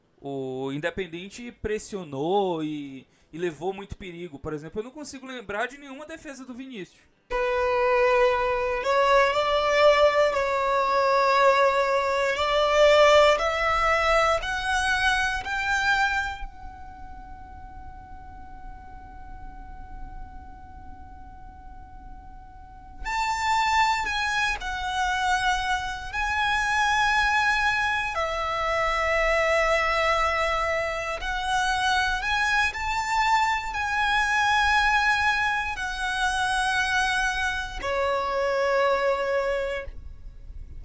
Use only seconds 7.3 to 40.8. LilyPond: \new Staff \with { instrumentName = "violin" } { \time 4/4 \tempo 4 = 59 b'4. cis''8 d''4 cis''4~ | cis''4 d''4 e''4 fis''4 | g''4 fis''2.~ | fis''2.~ fis''8 a''8~ |
a''8 gis''8 fis''4. gis''4.~ | gis''8 e''2. fis''8~ | fis''8 gis''8 a''4 gis''2 | fis''2 cis''2 | }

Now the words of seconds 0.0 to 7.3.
o Independente pressionou e, e levou muito perigo. Por exemplo, eu não consigo lembrar de nenhuma defesa do Vinícius.